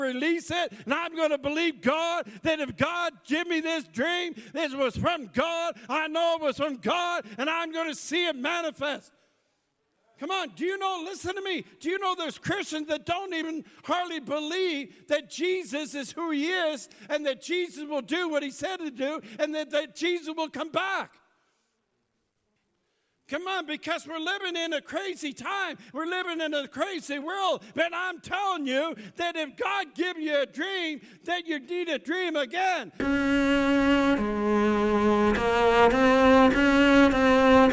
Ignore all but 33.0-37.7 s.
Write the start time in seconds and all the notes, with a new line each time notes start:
33.00 C#4
34.17 G#3
35.36 A#3
35.91 C4
36.53 C#4
37.11 C4